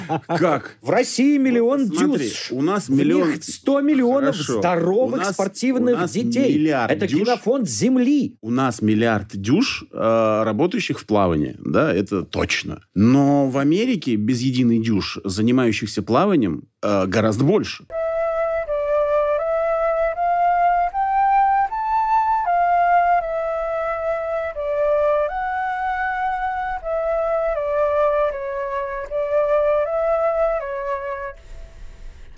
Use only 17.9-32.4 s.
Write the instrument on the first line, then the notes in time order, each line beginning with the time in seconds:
flute
17.90 E5
18.66 D5
19.38 E5
20.14 F5
20.92 G5
21.69 A5
22.45 F5
23.21 E5
24.55 D5
25.28 F#5
26.82 E5
27.55 D5
28.31 C#5
29.09 D5
29.85 E5
30.60 C#5